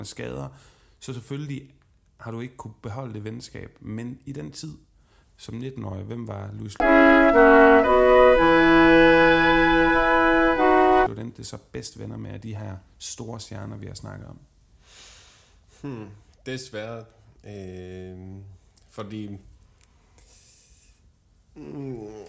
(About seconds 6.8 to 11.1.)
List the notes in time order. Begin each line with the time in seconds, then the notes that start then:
6.80 C#4 E4 G#4 E5
7.32 A#3 C#4 F#4
7.82 B3 F#4 B4 D#5
8.35 E3 E4 G#5
9.92 E4
10.56 D#4 F#4 F#5